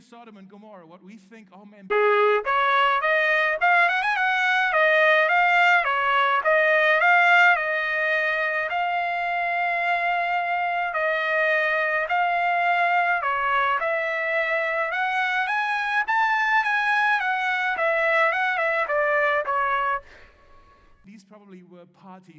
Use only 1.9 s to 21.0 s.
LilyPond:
\new Staff \with { instrumentName = "trumpet" } { \time 4/4 \tempo 4 = 106 gis'4 cis''4 dis''4 f''8 fis''16 gis''16 | fis''4 dis''4 f''4 cis''4 | dis''4 f''4 dis''2 | f''1 |
dis''2 f''2 | cis''4 e''2 fis''4 | gis''4 a''4 gis''4 fis''4 | e''4 fis''8 e''8 d''4 cis''4 | }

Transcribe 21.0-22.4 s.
these probably were party